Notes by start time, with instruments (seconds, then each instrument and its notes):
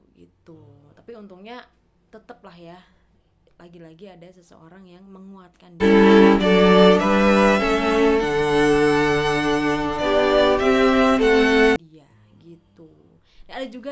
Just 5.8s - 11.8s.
5.80 cello G3, viola C#4, violin E4 A4
6.39 cello F#3, viola D4, violin A4 D5
6.98 cello G3, violin B4 E5
7.58 cello A3, viola C#4, violin A4
8.19 cello D3, viola D4, violin F#5
9.98 cello B3, violin G4 D5
10.59 cello C4, viola C4, violin E5
11.18 cello A3, violin A4 F#5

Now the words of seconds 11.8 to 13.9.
dia gitu. Dan ada juga